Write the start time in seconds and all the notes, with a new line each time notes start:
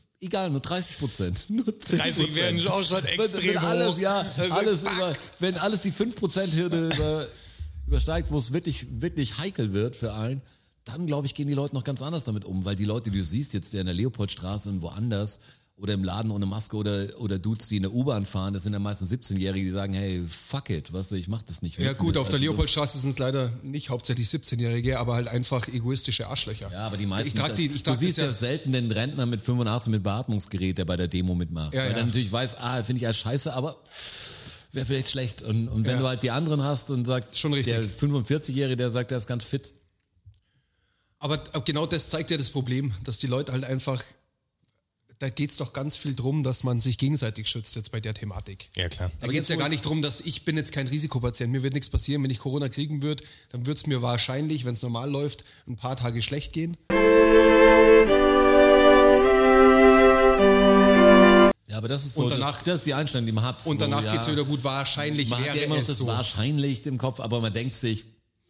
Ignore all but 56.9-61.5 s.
56.90 A3 E4 A4 C5
58.06 B3 D4 G4 D5
59.20 C4 E5
60.37 G3 B3 D5
60.95 F4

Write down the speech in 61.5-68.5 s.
Ja, aber das ist so, Und danach- das, das ist die Einstellung, die man hat. Und so, danach ja, geht's wieder gut. Wahrscheinlich Man hat wäre ja immer noch es das so. wahrscheinlich im Kopf, aber man denkt sich,